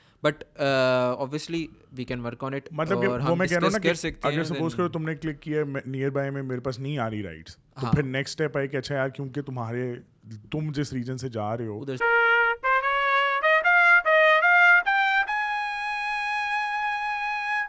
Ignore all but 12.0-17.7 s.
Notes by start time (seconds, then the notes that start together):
12.00 A#4
12.63 C5
12.81 C#5
13.42 D#5
13.63 F5
14.05 D#5
14.41 F5
14.85 G5
15.26 G#5